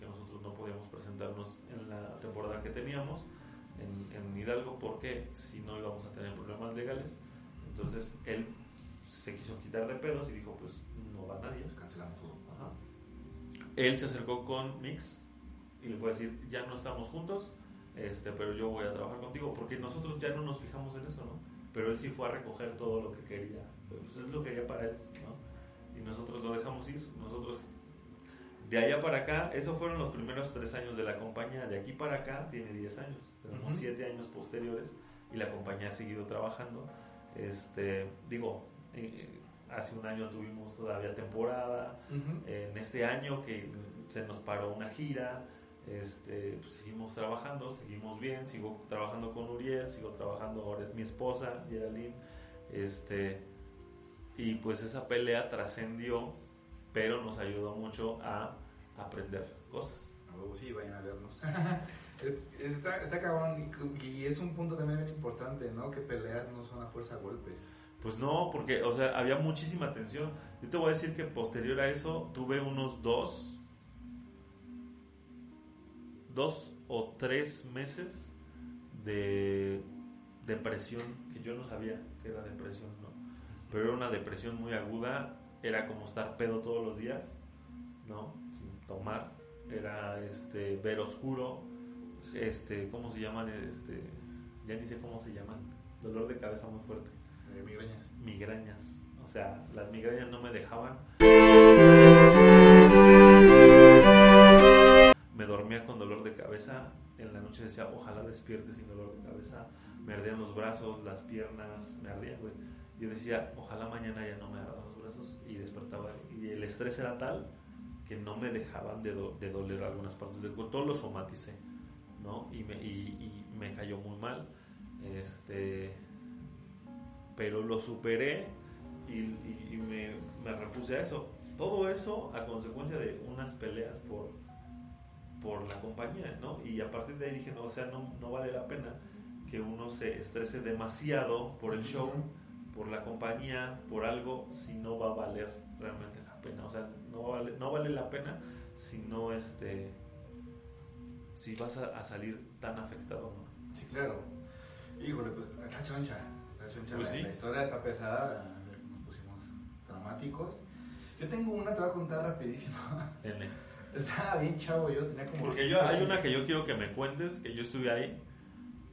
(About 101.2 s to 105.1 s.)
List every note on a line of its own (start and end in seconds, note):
101.20 101.76 A3
101.20 102.32 E4
101.20 101.76 A4
101.20 102.88 C5
101.76 102.33 E3
101.76 102.32 G4
102.32 102.90 F#3
102.32 103.45 D4
102.32 102.90 A4
102.88 103.47 G3
102.88 103.99 G4
102.88 103.44 B4
103.46 104.02 C3
103.46 104.03 E4
103.46 104.03 C5
103.99 104.59 G3
103.99 105.13 G4
103.99 104.56 B4
103.99 104.60 D5
104.58 105.13 C4
104.58 105.13 C5
104.58 105.13 D#5